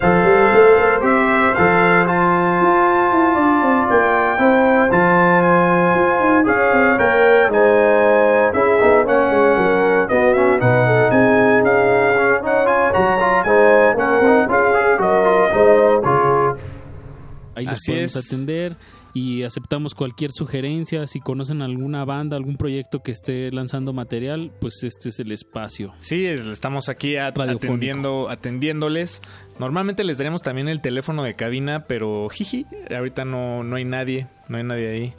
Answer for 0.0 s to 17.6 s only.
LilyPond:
<<
  \new Staff \with { instrumentName = "trumpet" } { \time 4/4 \tempo 4 = 116 f''2 e''4 f''4 | a''2.~ a''8 g''8~ | g''4. a''4 gis''4.~ | gis''8 f''4 g''4 gis''4.~ |
gis''8 e''4 fis''2 dis''8 | e''8 fis''4 gis''4 f''4. | fis''8 gis''8 ais''4 gis''4 fis''4 | f''4 dis''2 cis''4 | }
  \new Staff \with { instrumentName = "horn" } { \time 4/4 c''1~ | c''2~ c''8 d''4.~ | d''8 c''2.~ c''8~ | c''8 cis''2 c''4.~ |
c''8 gis'4 cis''4 ais'4 fis'8~ | fis'8 b'8 a'8 gis'2~ gis'8 | cis''2 c''4 ais'4 | gis'4 ais'4 c''4 gis'4 | }
  \new Staff \with { instrumentName = "trombone" } { \time 4/4 a'2 g'4 a'4 | f'1~ | f'8 e'4 f'2~ f'8~ | f'8 gis'4 ais'4 dis'4.~ |
dis'8 e'8 dis'8 cis'2 b8 | cis'8 dis'2. cis'8 | dis'8 f'8 fis'8 f'8 dis'4 cis'8 dis'8 | f'8 gis'8 fis'8 f'8 dis'4 f'4 | }
  \new Staff \with { instrumentName = "tuba" } { \time 4/4 f8 g8 a8 ais8 c'4 f4~ | f4 f'4 e'8 d'8 c'8 ais8~ | ais8 c'4 f2 f'8 | dis'8 cis'8 c'8 ais4 gis4.~ |
gis8 cis'8 b8 ais8 gis8 fis4 b8~ | b8 b,4 c'4 cis'4.~ | cis'4 fis4 gis4 ais8 c'8 | cis'4 fis4 gis4 cis4 | }
>>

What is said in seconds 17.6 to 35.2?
Ahí les Así podemos es. atender y aceptamos cualquier sugerencia. Si conocen alguna banda, algún proyecto que esté lanzando material, pues este es el espacio. Sí, es- estamos aquí atendiendo, atendiéndoles. Normalmente les daremos también el teléfono de cabina, pero jiji, ahorita no, no hay nadie, no hay nadie ahí.